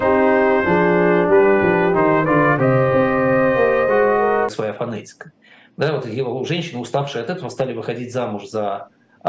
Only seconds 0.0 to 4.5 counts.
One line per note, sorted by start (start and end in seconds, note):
0.00 0.63 C4
0.00 0.64 D#4
0.00 0.65 G4
0.00 1.29 C5
0.64 1.27 F3
0.64 1.93 D4
0.64 1.28 G#4
1.27 1.60 G3
1.27 2.23 G4
1.27 1.94 B4
1.62 1.94 F3
1.93 2.27 D#3
1.93 2.25 D#4
1.93 2.25 C5
2.23 2.58 D3
2.23 2.58 F4
2.23 2.55 B4
2.23 2.57 D5
2.58 2.90 C3
2.58 3.87 G4
2.58 4.19 C5
2.58 4.49 D#5
2.92 3.55 C4
3.55 3.86 A#3
3.86 4.49 G#3
3.86 4.49 F#4
4.19 4.49 A#4